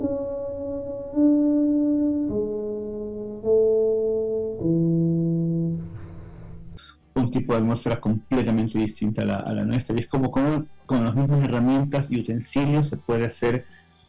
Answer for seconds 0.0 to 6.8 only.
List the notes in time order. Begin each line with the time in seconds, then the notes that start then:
0.00 C#4
1.13 D4
2.29 G#3
3.43 A3
4.60 E3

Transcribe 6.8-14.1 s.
un, tipo de atmósfera completamente distinta a la, nuestra. Y es como, como con las mismas herramientas y utensilios se puede hacer